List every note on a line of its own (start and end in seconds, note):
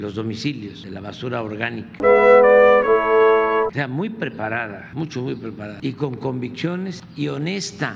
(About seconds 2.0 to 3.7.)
2.00 2.84 G#3
2.00 2.84 B3
2.00 2.86 B4
2.00 2.42 E5
2.42 2.82 D5
2.82 3.69 A3
2.82 3.69 E4
2.82 3.70 A4
2.82 3.67 C#5